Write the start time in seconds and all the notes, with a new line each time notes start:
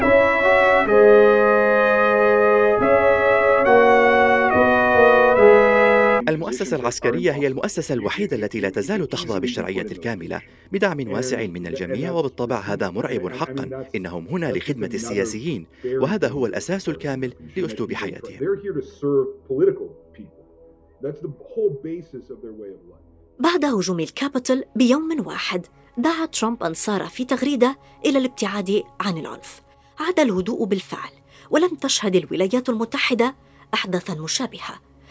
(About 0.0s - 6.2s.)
0.00 C#4 E4 C#5 E5
0.43 F#4
0.85 G#3 G#4 C5 D#5
2.79 C#4 C#5 E5
3.64 A#3 F#4 F#5
4.50 B3 B4 D#5
4.94 A#3
5.34 G#3 G#4 E5